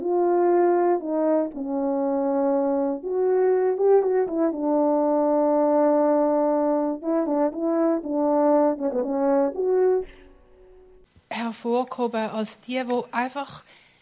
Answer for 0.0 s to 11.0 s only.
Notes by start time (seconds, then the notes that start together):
0.00 F4
1.00 D#4
1.54 C#4
3.02 F#4
3.77 G4
4.02 F#4
4.27 E4
4.52 D4
7.02 E4
7.26 D4
7.52 E4
8.03 D4
8.77 C#4
8.92 B3
9.02 C#4
9.54 F#4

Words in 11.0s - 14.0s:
hervorgehoben als die, die einfach